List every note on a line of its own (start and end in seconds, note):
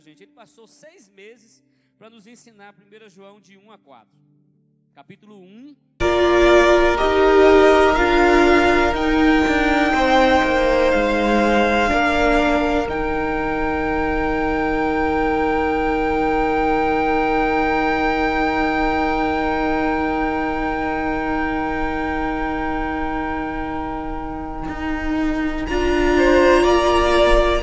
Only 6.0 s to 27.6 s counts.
6.00 6.99 A#3
6.00 6.97 F4
6.00 9.92 A#4
6.00 6.97 D5
6.97 7.97 D#4
6.97 7.95 G4
6.97 7.95 D#5
7.95 8.92 D4
7.95 8.93 F4
7.95 8.93 F5
8.92 9.42 D#4
8.92 11.87 D#4
8.92 10.90 G5
9.47 9.92 D4
9.92 10.41 C4
9.92 11.90 C5
10.44 10.93 A#3
10.90 11.91 G#3
10.90 12.87 F5
11.87 12.86 A#3
11.87 12.86 D4
11.87 26.17 A#4
12.86 24.67 D#3
12.86 25.67 D#4
12.86 25.66 G5
24.68 25.66 D#4
25.66 26.64 D4
25.66 27.62 F4
25.66 27.62 A#5
26.17 26.63 C5
26.63 27.62 A#3
26.63 27.61 D5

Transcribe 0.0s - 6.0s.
gente. Ele passou seis meses para nos ensinar 1 João de 1 a 4. Capítulo 1,